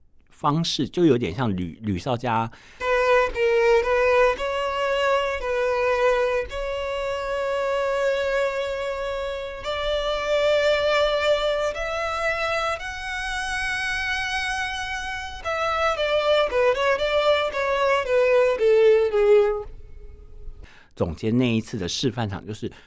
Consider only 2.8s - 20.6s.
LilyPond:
\new Staff \with { instrumentName = "violin" } { \time 4/4 \tempo 4 = 114 b'4 ais'4 b'4 cis''4~ | cis''4 b'2 cis''4~ | cis''1~ | cis''4 d''2.~ |
d''4 e''2 fis''4~ | fis''1 | e''4 d''4 b'8 cis''8 d''4 | cis''4 b'4 a'4 gis'4 | }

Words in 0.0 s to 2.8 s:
方式，就有点像吕吕少佳